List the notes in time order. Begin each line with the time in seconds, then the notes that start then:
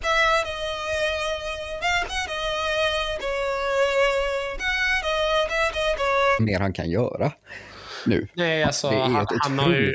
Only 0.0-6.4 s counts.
0.03 E5
0.44 D#5
1.81 F5
2.09 F#5
2.27 D#5
3.20 C#5
4.59 F#5
5.02 D#5
5.49 E5
5.73 D#5
5.97 C#5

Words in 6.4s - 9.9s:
vad mer han kan göra nu. Nej, alltså, det är han, ett otroligt ju...